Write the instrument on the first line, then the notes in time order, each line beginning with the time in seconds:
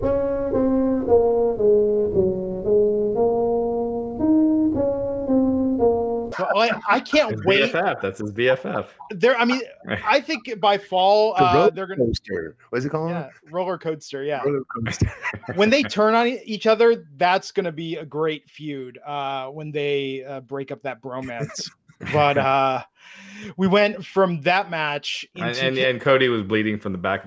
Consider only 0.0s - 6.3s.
tuba
0.02 C#4
0.53 C4
1.07 A#3
1.57 G#3
2.14 F#3
2.64 G#3
3.15 A#3
4.19 D#4
4.74 C#4
5.27 C4
5.78 A#3